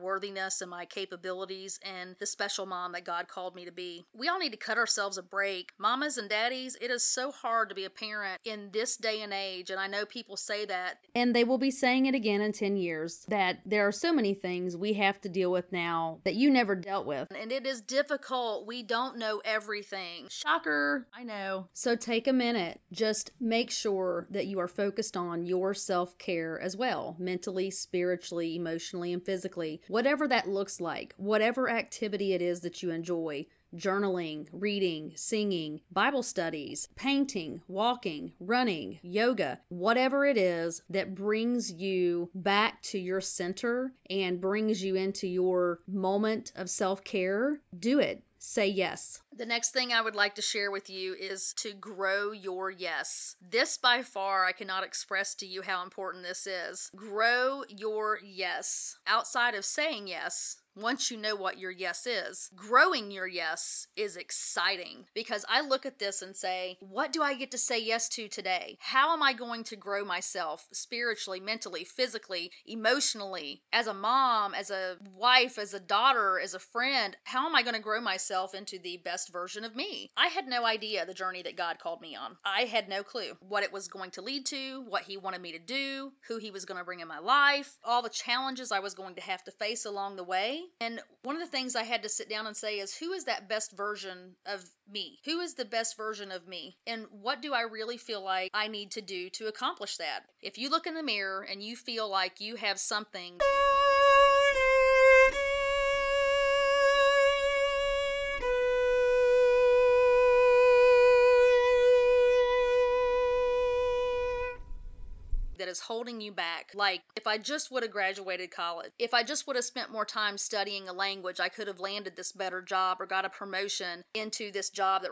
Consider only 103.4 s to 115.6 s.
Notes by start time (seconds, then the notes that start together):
103.40 C#5
104.54 C5
105.32 C#5
108.40 B4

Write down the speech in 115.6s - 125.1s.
that is holding you back, like if I just would have graduated college, if I just would have spent more time studying a language, I could have landed this better job or got a promotion into this job that